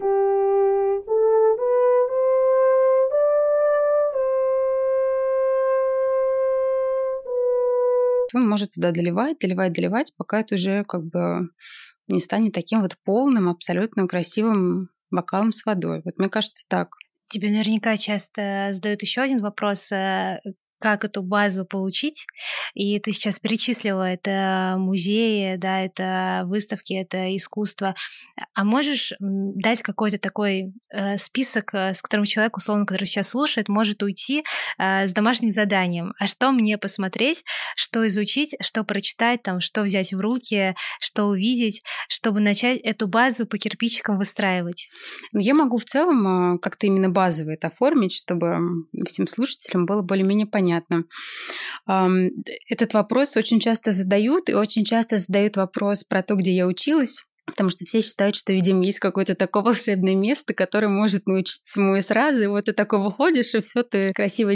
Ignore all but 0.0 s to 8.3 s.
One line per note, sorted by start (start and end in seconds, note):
0.00 1.03 G4
1.07 1.58 A4
1.58 2.08 B4
2.08 3.10 C5
3.10 4.13 D5
4.13 7.24 C5
7.25 8.29 B4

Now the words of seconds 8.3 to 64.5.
он может туда доливать, доливать, доливать, пока это уже как бы не станет таким вот полным, абсолютно красивым бокалом с водой. Вот мне кажется так. Тебе наверняка часто задают еще один вопрос, э, как эту базу получить. И ты сейчас перечислила, это музеи, да, это выставки, это искусство. А можешь дать какой-то такой э, список, э, с которым человек, условно, который сейчас слушает, может уйти э, с домашним заданием? А что мне посмотреть, что изучить, что прочитать, там, что взять в руки, что увидеть, чтобы начать эту базу по кирпичикам выстраивать? Ну, я могу в целом э, как-то именно базово это оформить, чтобы всем слушателям было более-менее понятно понятно. Этот вопрос очень часто задают, и очень часто задают вопрос про то, где я училась. Потому что все считают, что, видимо, есть какое-то такое волшебное место, которое может научить всему и сразу. И вот ты такой выходишь, и все ты красиво